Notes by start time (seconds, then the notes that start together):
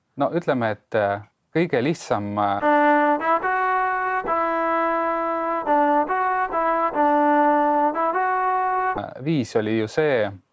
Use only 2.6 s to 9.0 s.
2.61 D4
3.20 E4
3.42 F#4
4.26 E4
5.65 D4
6.08 F#4
6.52 E4
6.93 D4
7.94 E4
8.13 F#4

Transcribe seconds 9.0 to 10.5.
viis oli ju see,